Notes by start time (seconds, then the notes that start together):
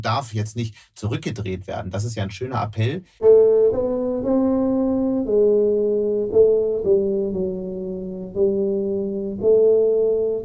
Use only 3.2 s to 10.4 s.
3.20 A3
3.72 B3
4.23 C4
5.25 G#3
6.32 A3
6.84 G3
7.32 F#3
8.34 G3
9.41 A3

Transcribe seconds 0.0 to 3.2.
darf jetzt nicht zurückgedreht werden. Das ist ja ein schöner Appell.